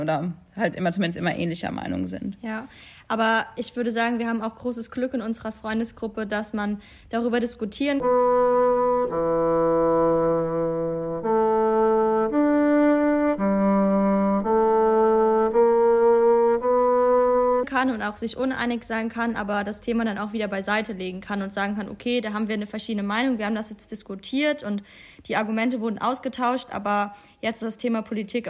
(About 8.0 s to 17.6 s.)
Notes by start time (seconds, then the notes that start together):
8.00 B3
9.09 E3
11.22 A3
12.30 D4
13.37 G3
14.43 A3
15.52 A#3
16.60 B3